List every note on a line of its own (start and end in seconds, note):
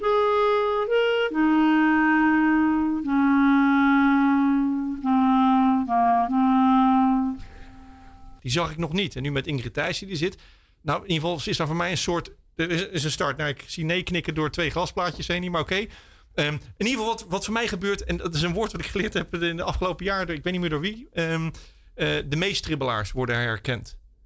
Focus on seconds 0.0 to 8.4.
0.00 0.87 G#4
0.87 1.31 A#4
1.31 3.03 D#4
3.03 4.98 C#4
5.01 5.86 C4
5.86 6.27 A#3
6.27 7.36 C4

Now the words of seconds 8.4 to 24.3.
Die zag ik nog niet. En nu met Ingrid Thijssen die zit. Nou, in ieder geval is daar voor mij een soort... Er is, is een start. Nou, ik zie nee knikken door twee glasplaatjes heen, maar oké. Ehm, in ieder geval wat, wat voor mij gebeurt... en dat is een woord wat ik geleerd heb in de afgelopen jaren... ik weet niet meer door wie... Um, uh, de meestribbelaars worden herkend.